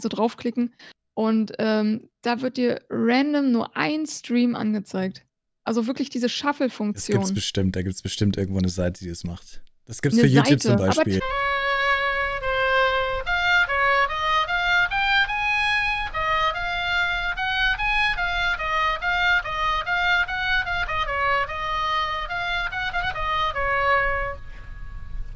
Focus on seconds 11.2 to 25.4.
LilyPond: \new Staff \with { instrumentName = "oboe" } { \time 4/4 \tempo 4 = 146 cis''2. c''4~ | c''4 f''4 cis''4 dis''4 | f''4 g''4 gis''2 | dis''4 f''2 fis''4 |
gis''4 f''4 dis''4 f''4 | dis''4 f''4 fis''4 f''8 dis''8 | cis''4 dis''2 f''4 | fis''8 f''16 fis''16 dis''4 cis''2 | }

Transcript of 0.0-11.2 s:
du draufklicken und, ähm, da wird dir random nur ein Stream angezeigt. Also, wirklich diese Das gibt's Shuffle-Funktion. bestimmt. Da gibt's bestimmt irgendwo 'ne Seite, die das macht. Das gibt's 'Ne für YouTube zum Seite, aber Beispiel.